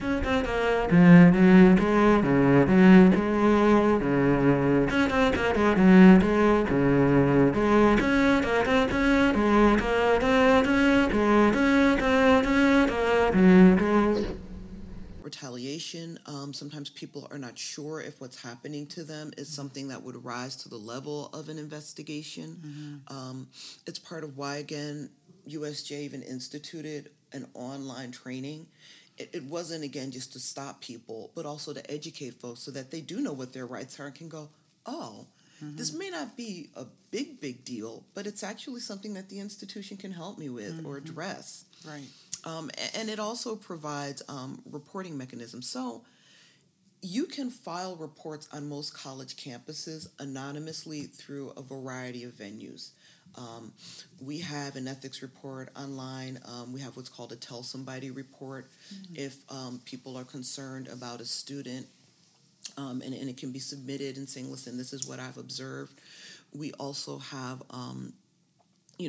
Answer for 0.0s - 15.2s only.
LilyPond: \new Staff \with { instrumentName = "cello" } { \time 4/4 \tempo 4 = 135 cis'8 c'8 ais4 f4 fis4 | gis4 cis4 fis4 gis4~ | gis4 cis2 cis'8 c'8 | ais8 gis8 fis4 gis4 cis4~ |
cis4 gis4 cis'4 ais8 c'8 | cis'4 gis4 ais4 c'4 | cis'4 gis4 cis'4 c'4 | cis'4 ais4 fis4 gis4 | }